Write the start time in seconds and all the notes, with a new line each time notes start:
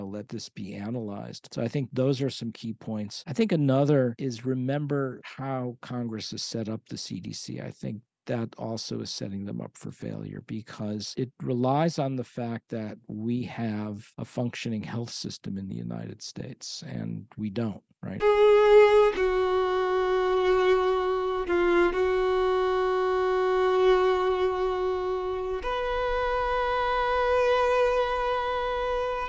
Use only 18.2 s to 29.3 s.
18.20 G#4
19.16 F#4
21.46 F4
21.92 F#4
25.62 B4